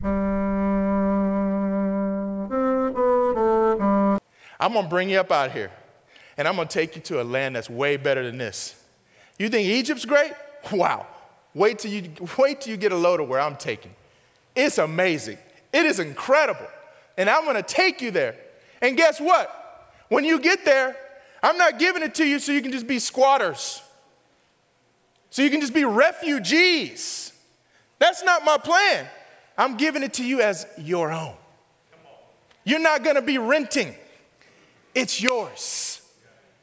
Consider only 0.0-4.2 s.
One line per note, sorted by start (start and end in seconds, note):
0.02 2.48 G3
2.48 2.90 C4
2.94 3.34 B3
3.34 3.75 A3
3.78 4.18 G3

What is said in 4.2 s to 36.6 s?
I'm gonna bring you up out of here and I'm gonna take you to a land that's way better than this. You think Egypt's great? Wow. Wait till you wait till you get a load of where I'm taking. It's amazing. It is incredible. And I'm gonna take you there. And guess what? When you get there, I'm not giving it to you so you can just be squatters. So you can just be refugees. That's not my plan. I'm giving it to you as your own. You're not gonna be renting, it's yours.